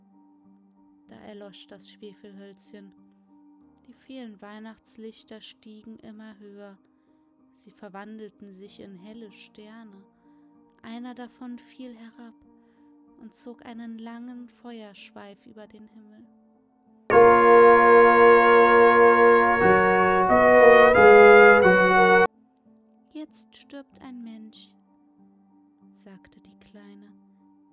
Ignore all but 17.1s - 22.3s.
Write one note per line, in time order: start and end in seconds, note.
17.10 19.61 A#3
17.10 19.60 F4
17.10 20.28 A#4
17.10 20.27 C#5
19.60 20.29 F#3
19.60 20.93 F#4
20.28 20.60 B3
20.28 21.95 B4
20.28 20.94 D#5
20.60 20.93 A#3
20.94 21.63 G#3
20.94 21.60 G#4
20.94 21.61 F5
21.61 22.26 F#3
21.61 22.26 F#4
21.61 22.26 F#5
21.96 22.26 A#4